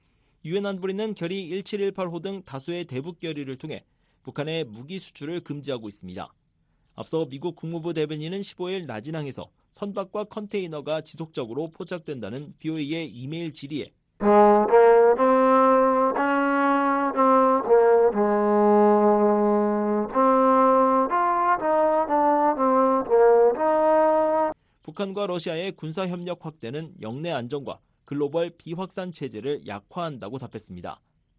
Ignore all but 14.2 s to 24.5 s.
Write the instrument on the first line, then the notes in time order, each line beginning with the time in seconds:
trombone
14.20 G#3
14.68 A#3
15.16 C4
16.16 C#4
17.14 C4
17.66 A#3
18.12 G#3
20.13 C4
21.09 F4
21.59 D#4
22.07 D4
22.56 C4
23.05 A#3
23.55 D#4